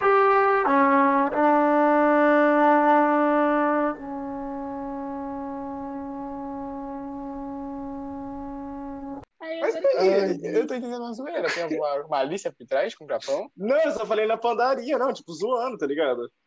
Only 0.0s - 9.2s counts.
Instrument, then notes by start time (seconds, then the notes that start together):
trombone
0.01 G4
0.66 C#4
1.32 D4
3.95 C#4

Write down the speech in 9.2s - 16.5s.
Aí Mas peraí, Ai, eu tô entendendo uma zoeira. Tem alguma malícia por trás de comprar pão? Não, eu só falei na padaria, não. Tipo, zoando, tá ligado?